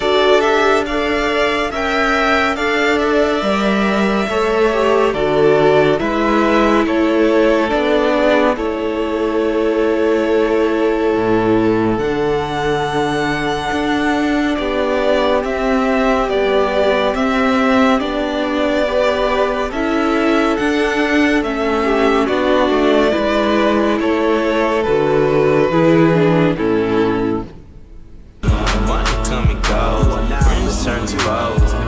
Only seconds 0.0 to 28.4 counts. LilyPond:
<<
  \new Staff \with { instrumentName = "violin" } { \time 4/4 \tempo 4 = 70 d''8 e''8 f''4 g''4 f''8 e''8~ | e''2 d''4 e''4 | cis''4 d''4 cis''2~ | cis''2 fis''2~ |
fis''4 d''4 e''4 d''4 | e''4 d''2 e''4 | fis''4 e''4 d''2 | cis''4 b'2 a'4 | }
  \new Staff \with { instrumentName = "violin" } { \time 4/4 a'4 d''4 e''4 d''4~ | d''4 cis''4 a'4 b'4 | a'4. gis'8 a'2~ | a'1~ |
a'4 g'2.~ | g'2 b'4 a'4~ | a'4. g'8 fis'4 b'4 | a'2 gis'4 e'4 | }
  \new Staff \with { instrumentName = "viola" } { \time 4/4 fis'8 g'8 a'4 ais'4 a'4 | ais'4 a'8 g'8 fis'4 e'4~ | e'4 d'4 e'2~ | e'2 d'2~ |
d'2 c'4 g4 | c'4 d'4 g'4 e'4 | d'4 cis'4 d'4 e'4~ | e'4 fis'4 e'8 d'8 cis'4 | }
  \new Staff \with { instrumentName = "cello" } { \time 4/4 d'2 cis'4 d'4 | g4 a4 d4 gis4 | a4 b4 a2~ | a4 a,4 d2 |
d'4 b4 c'4 b4 | c'4 b2 cis'4 | d'4 a4 b8 a8 gis4 | a4 d4 e4 a,4 | }
>>